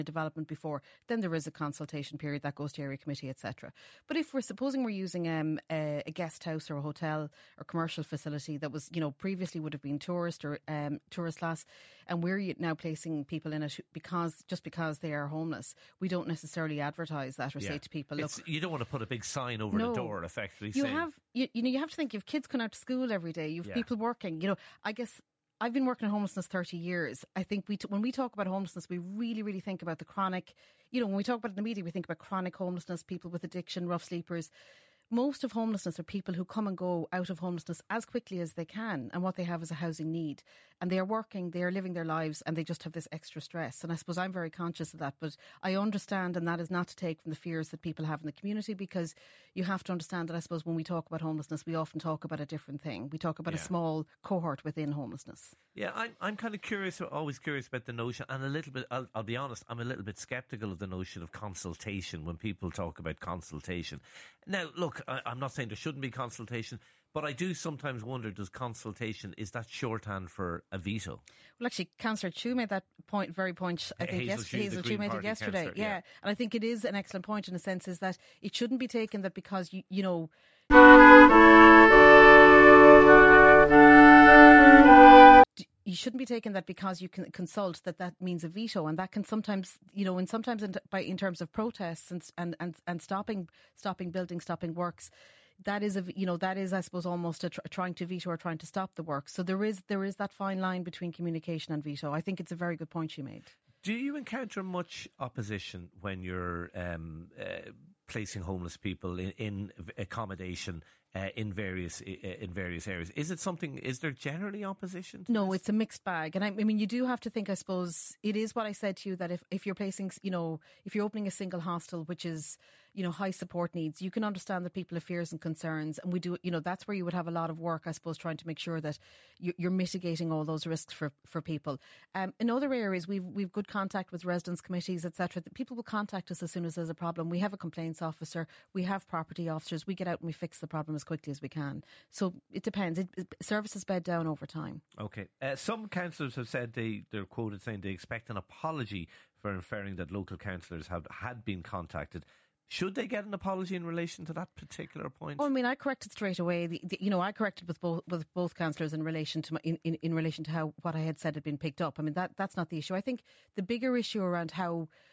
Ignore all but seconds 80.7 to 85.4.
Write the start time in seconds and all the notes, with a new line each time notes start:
80.70 B3 D4 F#4 B4
80.97 G#4
81.28 A3 E4 A4 C#5
81.88 D3 F#4 D5
83.06 F#4
83.68 D4 A4 F#5
84.25 D4
84.57 C#4
84.83 B3 B4 G5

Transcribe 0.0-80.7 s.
development before, then there is a consultation period that goes to area committee, etc. But if we're supposing we're using um, a, a, guest house or a hotel or commercial facility that was, you know, previously would have been tourist or um, tourist class and we're now placing people in it because just because they are homeless, we don't necessarily advertise that or yeah. say to people, "Look, it's, you don't want to put a big sign over no, the door." Effectively, you saying, have you, you know you have to think you've kids coming out to school every day, you've yeah. people working. You know, I guess I've been working in homelessness 30 years. I think we, t- when we talk about homelessness, we really, really think about the chronic, you know, when we talk about it in the media, we think about chronic homelessness, people with addiction, rough sleepers most of homelessness are people who come and go out of homelessness as quickly as they can, and what they have is a housing need. And they are working, they are living their lives, and they just have this extra stress. And I suppose I'm very conscious of that, but I understand, and that is not to take from the fears that people have in the community, because you have to understand that I suppose when we talk about homelessness, we often talk about a different thing. We talk about yeah. a small cohort within homelessness. Yeah, I'm, I'm kind of curious, always curious about the notion, and a little bit, I'll, I'll be honest, I'm a little bit skeptical of the notion of consultation when people talk about consultation. Now, look, look, I, am not saying there shouldn't be consultation, but I do sometimes wonder: does consultation is that shorthand for a veto? Well, actually, Councillor Chu made that point, very point. I think Hazel, yes, Hazel Chu made it yesterday. Yeah. yeah, and I think it is an excellent point in a sense is that it shouldn't be taken that because you you know